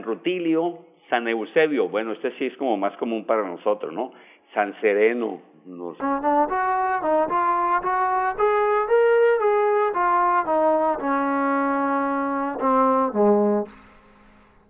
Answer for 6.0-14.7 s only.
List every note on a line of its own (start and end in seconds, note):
6.00 6.21 C#4
6.21 6.48 D4
6.49 7.02 F#4
7.02 7.28 D#4
7.29 7.82 F4
7.82 8.35 F#4
8.38 8.88 G#4
8.88 9.39 A#4
9.39 9.92 G#4
9.93 10.45 F4
10.45 10.98 D#4
10.99 12.59 C#4
12.60 13.12 C4
13.12 13.65 G#3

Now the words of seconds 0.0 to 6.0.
Rutilio, San Eusebio, bueno, este sí es como más común para nosotros, ¿no? San Sereno, no